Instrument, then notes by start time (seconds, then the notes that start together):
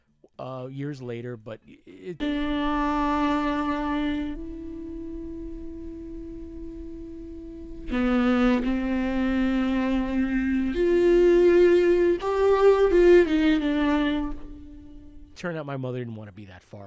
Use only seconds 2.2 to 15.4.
viola
2.20 D4
4.34 E4
7.90 B3
8.63 C4
10.74 F4
12.20 G4
12.91 F4
13.26 D#4
13.60 D4